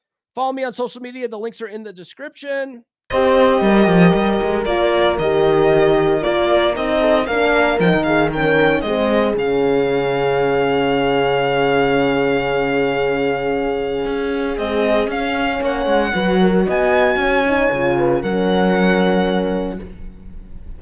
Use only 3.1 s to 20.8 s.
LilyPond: <<
  \new Staff \with { instrumentName = "violin" } { \time 4/4 \tempo 4 = 115 dis''2. d''4 | dis''2 d''4 dis''4 | f''4 g''8 f''8 g''4 dis''4 | f''1~ |
f''1~ | f''2 dis''4 f''4 | fis''2 gis''2~ | gis''4 fis''2. | }
  \new Staff \with { instrumentName = "horn" } { \time 4/4 c''4 ais'2.~ | ais'2.~ ais'8 a'8 | ais'4. gis'8 ais'4 gis'4~ | gis'1~ |
gis'1~ | gis'1 | cis''4 b'8 ais'8 dis''4 cis''4~ | cis''8 b'8 ais'2. | }
  \new Staff \with { instrumentName = "horn" } { \time 4/4 g'2. f'4 | g'2 f'4 dis'4 | d'4 dis'4 cis'4 c'4 | cis'1~ |
cis'1~ | cis'2 gis4 cis'4~ | cis'4 fis'2~ fis'8 dis'8 | f'4 cis'2. | }
  \new Staff \with { instrumentName = "cello" } { \time 4/4 c'4 g8 f8 g8 gis8 ais4 | dis2 ais4 c'4 | ais4 f16 dis4.~ dis16 gis4 | cis1~ |
cis1~ | cis4 cis'4 c'4 cis'4 | ais8 gis8 fis4 b4 cis'4 | cis4 fis2. | }
>>